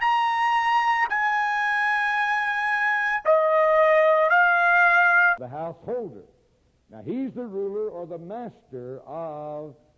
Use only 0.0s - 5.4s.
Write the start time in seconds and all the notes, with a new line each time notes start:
0.00 A#5
1.09 G#5
3.24 D#5
4.30 F5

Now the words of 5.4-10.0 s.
the householder. Now, he's the ruler or the master of